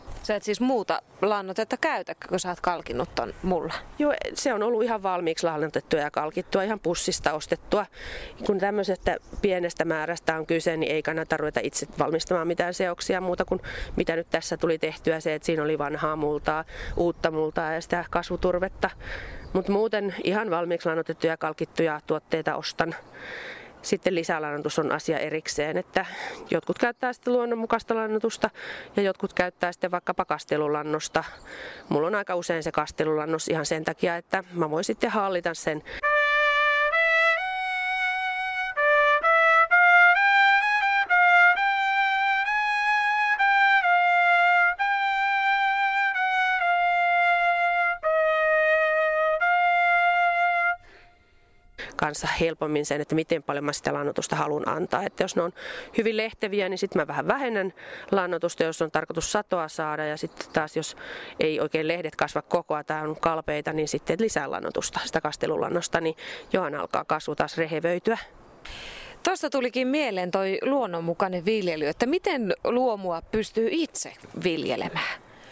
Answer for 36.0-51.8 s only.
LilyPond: \new Staff \with { instrumentName = "trumpet" } { \time 4/4 \tempo 4 = 130 d''2 e''4 fis''4~ | fis''2 d''4 e''4 | f''4 g''4 gis''8 g''8 f''4 | g''2 gis''2 |
g''4 f''2 g''4~ | g''2 fis''4 f''4~ | f''2 dis''2~ | dis''4 f''2. | }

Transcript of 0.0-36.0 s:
Sä et siis muuta lannotetta käytä, kun sä oot kalkinut ton mulla? Joo, se on ollut ihan valmiiksi lannotettua ja kalkittua, ihan pussista ostettua. Kun tämmöisestä pienestä määrästä on kyse, niin ei kannata ruveta itse valmistamaan mitään seoksia muuta kuin mitä nyt tässä tuli tehtyä se, että siinä oli vanhaa multaa, uutta multaa ja sitä kasvuturvetta. Mutta muuten ihan valmiiksi lannotettuja ja kalkittuja tuotteita ostan. Sitten lisälannotus on asia erikseen, että jotkut käyttää sitten luonnonmukaista lannotusta ja jotkut käyttää sitten vaikka kastelulannosta. Mulla on aika usein se kastelulannos ihan sen takia, että mä voin sitten hallita sen